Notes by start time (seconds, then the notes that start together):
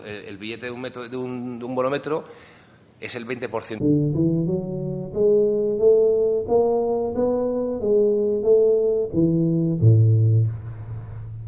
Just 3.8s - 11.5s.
3.80 D3
4.14 E3
4.46 F#3
5.14 G#3
5.78 A3
6.48 A#3
7.15 B3
7.81 G#3
8.43 A3
9.13 E3
9.80 A2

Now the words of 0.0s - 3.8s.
el, billete de un, metro, de un, de un es el 20%